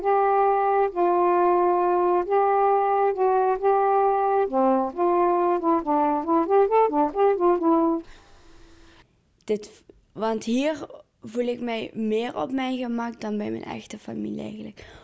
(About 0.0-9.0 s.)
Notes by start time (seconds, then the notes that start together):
0.00 G4
0.91 F4
2.25 G4
3.13 F#4
3.58 G4
4.47 C4
4.93 F4
5.59 E4
5.82 D4
6.24 E4
6.46 G4
6.67 A4
6.88 D4
7.13 G4
7.36 F4
7.58 E4